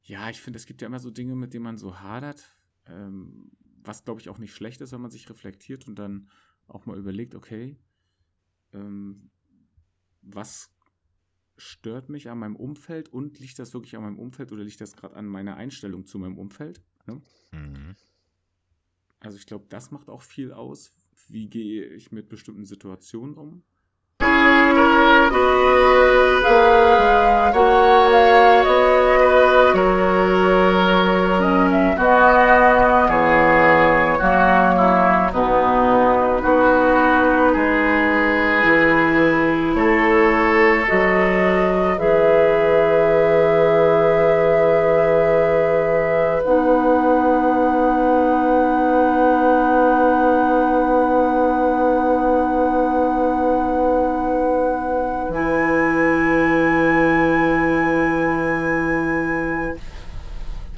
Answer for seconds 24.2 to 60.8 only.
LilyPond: <<
  \new Staff \with { instrumentName = "flute" } { \time 4/4 \tempo 4 = 54 cis''4 dis''4 f''4 fis''8 f''8 | dis''4 cis''4. dis''16 e''16 dis''4 | cis''2 b'2~ | b'2 cis''4 dis''4 |
e''1 | fis''1~ | fis''1 | gis''1 | }
  \new Staff \with { instrumentName = "oboe" } { \time 4/4 gis'8 ais'8 b'2 cis''4~ | cis''8 b'8 ais'2 fis'4 | gis'4 fis'8 e'8 dis'4 fis'4 | gis'2 a'2 |
b'1~ | b'1~ | b'1~ | b'1 | }
  \new Staff \with { instrumentName = "clarinet" } { \time 4/4 e'4 fis'4 gis'4 fis'4~ | fis'2~ fis'8 cis'8 b4~ | b4 ais4 b4 dis'4~ | dis'4 e'2 fis'4 |
gis'1 | dis'1~ | dis'1 | e'1 | }
  \new Staff \with { instrumentName = "bassoon" } { \time 4/4 cis'4 b4 ais8 gis8 ais4 | b4 fis2 b4 | e4 fis4 b,4 b4 | gis4 e4 a4 fis4 |
e1 | b1~ | b1 | e1 | }
>>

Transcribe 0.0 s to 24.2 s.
Ja, ich finde, es gibt ja immer so Dinge, mit denen man so hadert, ähm, was glaube ich auch nicht schlecht ist, wenn man sich reflektiert und dann auch mal überlegt, okay, ähm, was stört mich an meinem Umfeld und liegt das wirklich an meinem Umfeld oder liegt das gerade an meiner Einstellung zu meinem Umfeld? Ne? Mhm. Also ich glaube, das macht auch viel aus. Wie gehe ich mit bestimmten Situationen um?